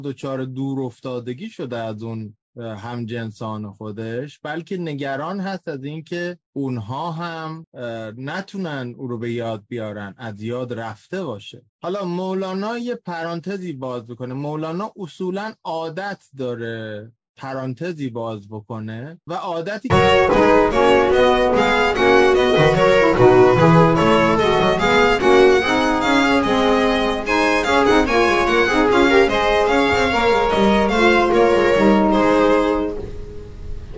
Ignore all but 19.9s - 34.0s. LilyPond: <<
  \new Staff \with { instrumentName = "violin" } { \time 4/4 \tempo 4 = 147 cis''4 b'4 cis''4 dis''4 | f''4 fis''4 dis''4 cis''4 | b'2 cis''4 dis''4 | f''4 fis''2 f''4 |
dis''2 gis''4 f''8 fis''8 | gis''4 fis''4 f''4 dis''4 | f''2 dis''4 f''4 | cis''2 c''2 | }
  \new Staff \with { instrumentName = "viola" } { \time 4/4 ais'4 gis'4 fis'2 | gis'4 fis'4. b'8 ais'4 | fis'4 gis'4 a'2 | gis'4 fis'4 gis'2~ |
gis'2 c''4 gis'4 | cis''4. gis'4 ais'8 c''4 | cis''2. c''4 | ais'2 gis'2 | }
  \new Staff \with { instrumentName = "saxophone" } { \time 4/4 fis'4 dis'4 cis'4 b4~ | b4 cis'4 b8 fis'4 e'8 | dis'4 e'2 fis'4 | b4 cis'4 dis'4. cis'8 |
c'2 dis'4 cis'8 dis'8 | f'4. dis'8 f'8 g'8 gis'4~ | gis'4 ais'2 f'4~ | f'4 dis'2. | }
  \new Staff \with { instrumentName = "double bass" } { \time 4/4 fis4 gis4 ais4 b4 | gis4 ais4 b8 dis8 fis4 | b,4 e4 a4 gis8 fis8 | gis4 ais4 c'4 cis'4 |
gis2. cis'8 c'8 | ais8 gis8 ais8 c'8 cis'4 gis4 | cis'8 c'8 ais8 gis8 g4 a4 | ais8 gis8 g4 gis2 | }
>>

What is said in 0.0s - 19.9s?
دچار دور افتادگی شده از اون هم جنسان خودش بلکه نگران هست از اینکه اونها هم نتونن او رو به یاد بیارن از یاد رفته باشه. حالا مولانا یه پرانتزی باز بکنه. مولانا اصولا عادت داره پرانتزی باز بکنه و عادتی